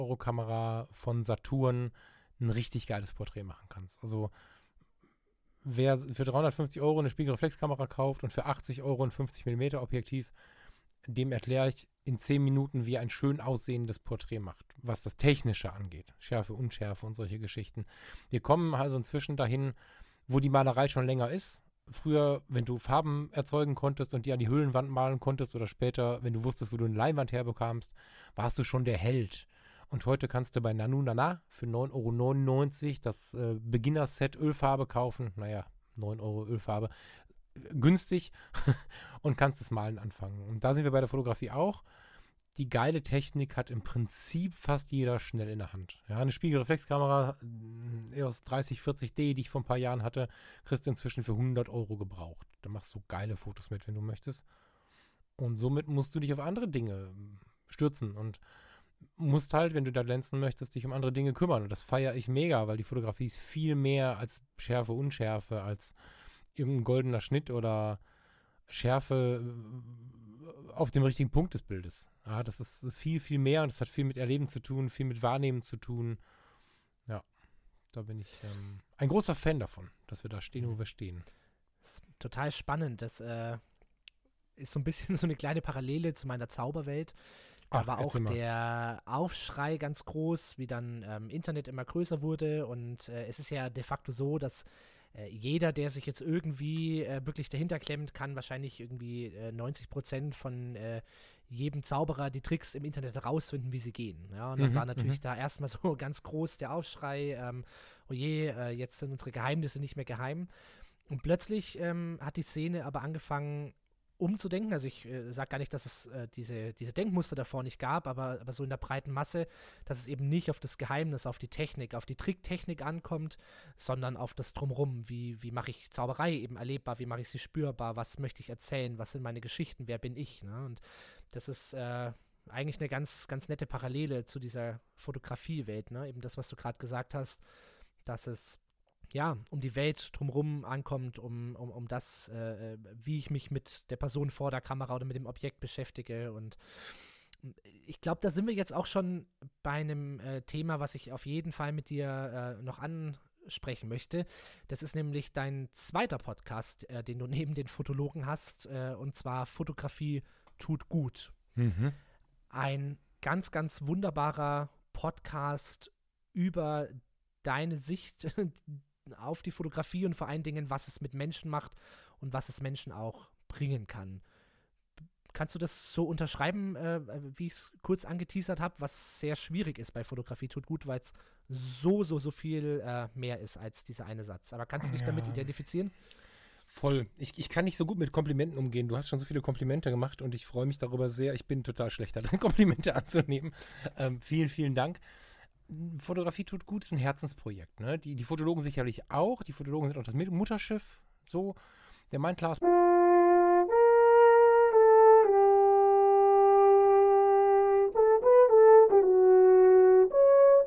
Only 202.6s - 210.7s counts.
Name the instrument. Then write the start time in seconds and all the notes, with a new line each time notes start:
horn
202.62 F4
203.68 A#4
204.72 A4
205.23 G4
207.94 A4
208.22 B4
208.49 A4
208.90 G4
209.02 F#4
210.10 C#5